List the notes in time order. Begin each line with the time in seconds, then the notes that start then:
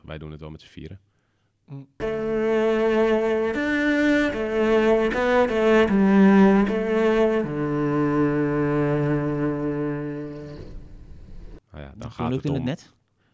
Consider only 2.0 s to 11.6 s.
2.00 A3
3.54 D4
4.33 A3
5.13 B3
5.49 A3
5.89 G3
6.68 A3
7.44 D3